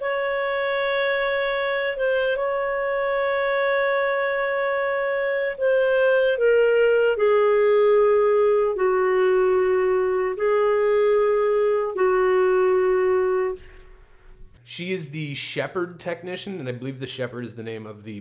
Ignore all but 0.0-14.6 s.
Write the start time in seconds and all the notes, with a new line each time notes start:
0.00 C#5
1.96 C5
2.36 C#5
5.57 C5
6.37 A#4
7.16 G#4
8.75 F#4
10.36 G#4
11.95 F#4